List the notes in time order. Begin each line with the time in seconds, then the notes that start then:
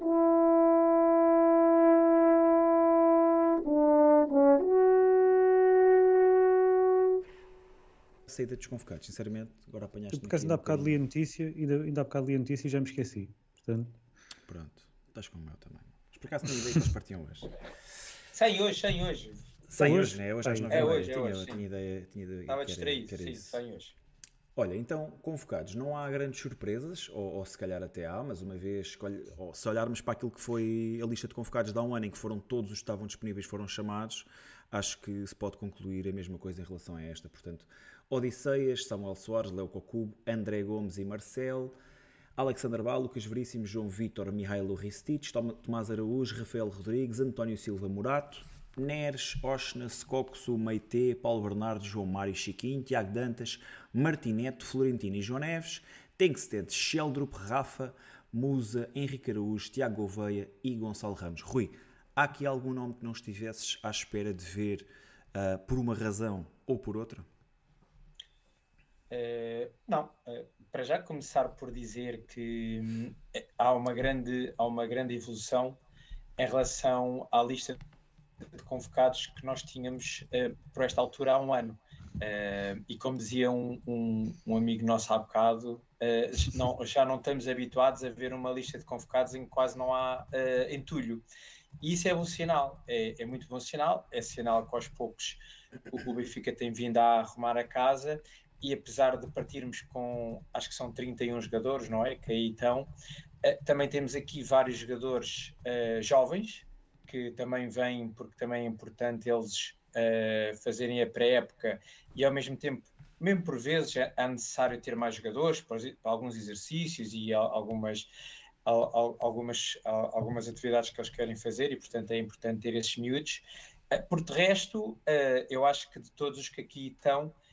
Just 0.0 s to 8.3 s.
0.00 E4
3.64 D4
4.28 C#4
4.59 F#4